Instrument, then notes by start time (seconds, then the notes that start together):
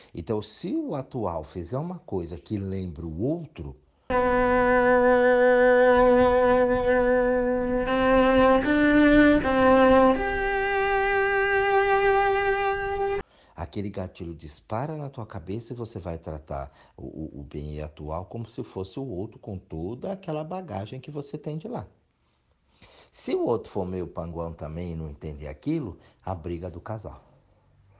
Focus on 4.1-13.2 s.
cello
4.10 B3
7.87 C4
8.64 D4
9.43 C4
10.15 G4